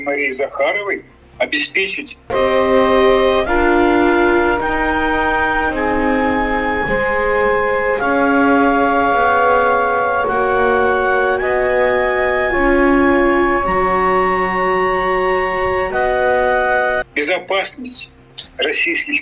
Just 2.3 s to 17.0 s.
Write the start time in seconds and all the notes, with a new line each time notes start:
2.30 C4 G4 C5 D#5
3.45 D4 F4 A#4 F5
4.57 D#4 G5
5.69 C4 G#4 G#5
6.86 G#3 G#4 C5
7.99 C#4 C#5 F5
9.12 B3
10.24 A#3 F#4 F#5
11.37 B3 D#5 G#5
12.50 C#4 F4 C#5
13.64 F#3 F#4 A#5
15.90 B3 D#5 F#5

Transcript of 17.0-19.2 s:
безопасность российских